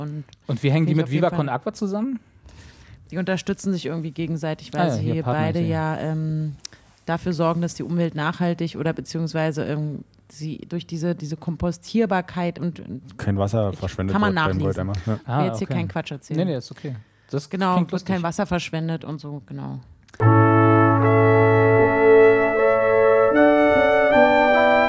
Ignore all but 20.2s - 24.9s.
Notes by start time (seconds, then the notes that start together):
20.20 A2 C#4 E4 A4
21.00 A4 E5
21.79 A3
22.56 A4 C#5
23.30 D4 D5 F#5
23.74 C#4
24.10 B3 D4 G5
24.53 E4